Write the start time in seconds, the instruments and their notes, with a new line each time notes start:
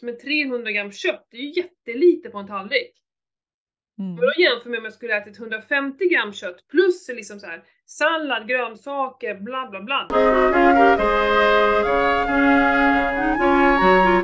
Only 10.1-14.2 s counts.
10.10 bassoon C4, oboe D#4, clarinet G#4, flute D#5
10.32 clarinet F#4
10.50 bassoon C#4, clarinet F4, oboe G#4, flute F5
10.74 clarinet G4, oboe A#4
10.96 bassoon G#3, clarinet G#4, oboe C5, flute D#5
11.82 bassoon C#3, oboe C#5, flute F5
12.26 bassoon C#4, clarinet C#4, oboe G#4
12.92 bassoon C#3
13.15 clarinet D#4, flute F#5
13.33 bassoon C#4, clarinet F4, flute G#5
13.41 oboe C#5
13.77 bassoon F#3, clarinet F#4, flute A#5
14.02 clarinet F4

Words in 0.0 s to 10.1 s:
Men 300 gram kött, det är ju jättelite på en tallrik. Mm. Då jämför med om jag skulle ätit 150 gram kött plus liksom så här sallad, grönsaker, bla bla bla.